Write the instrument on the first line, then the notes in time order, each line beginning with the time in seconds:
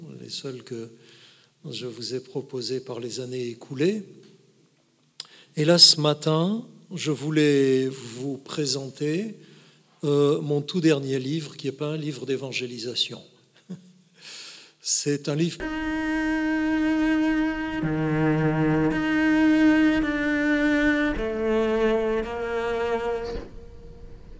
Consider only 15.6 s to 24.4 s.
cello
15.60 D#4
17.82 D#3
18.91 D#4
20.02 D4
21.17 A3
22.23 A#3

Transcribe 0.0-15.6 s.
les seuls que je vous ai proposés par les années écoulées. Et là, ce matin, je voulais vous présenter euh, mon tout dernier livre, qui n'est pas un livre d'évangélisation. C'est un livre